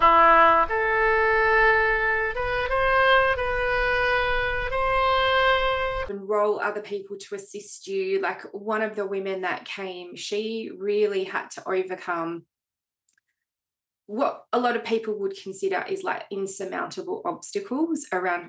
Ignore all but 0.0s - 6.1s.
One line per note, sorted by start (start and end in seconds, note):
0.00 0.66 E4
0.69 2.35 A4
2.35 2.69 B4
2.69 3.36 C5
3.36 4.70 B4
4.70 6.05 C5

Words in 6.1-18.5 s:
enroll other people to assist you. Like one of the women that came she really had to overcome what a lot of people would consider is like insurmountable obstacles around